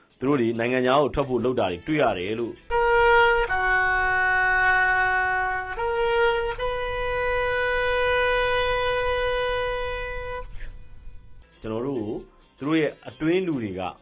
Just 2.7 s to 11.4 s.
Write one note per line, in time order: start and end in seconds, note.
2.70 3.47 A#4
3.48 5.77 F#4
5.77 6.54 A#4
6.58 10.42 B4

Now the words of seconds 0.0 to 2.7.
သူတို့တွေနိုင်ငံခြားကိုထွက်ဖို့လုပ်တာတွေတွေ့ရတယ်လို့